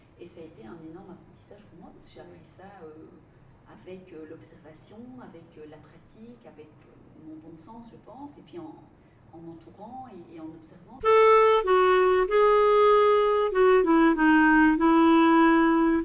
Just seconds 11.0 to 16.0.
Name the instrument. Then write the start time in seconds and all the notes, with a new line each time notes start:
clarinet
11.03 A4
11.63 F#4
12.28 G#4
13.52 F#4
13.83 E4
14.15 D#4
14.77 E4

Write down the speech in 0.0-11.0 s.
Et ça a été un énorme apprentissage pour moi parce que j'ai appris ça euh, avec euh, l'observation, avec euh, la pratique, avec mon bon sens, je pense, et puis en, en m'entourant et, et en observant.